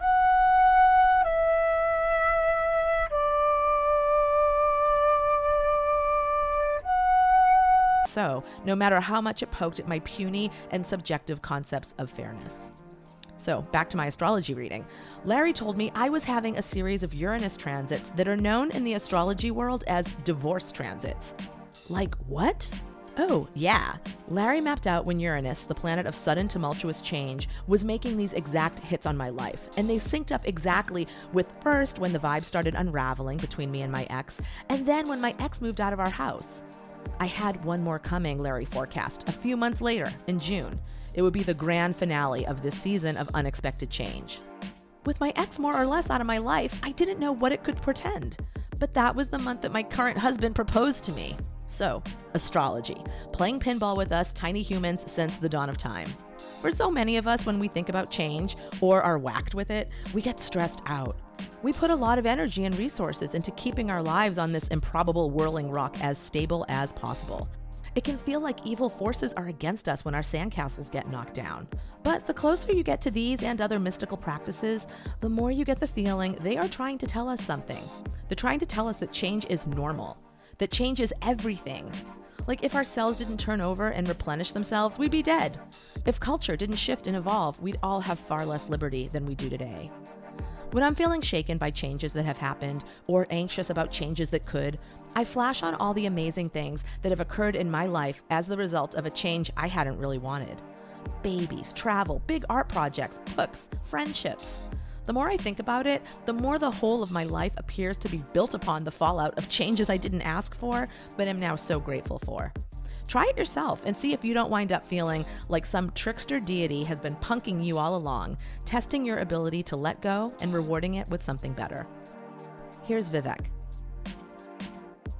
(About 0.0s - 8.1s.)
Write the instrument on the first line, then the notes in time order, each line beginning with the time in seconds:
flute
0.00 F#5
1.23 E5
3.10 D5
6.82 F#5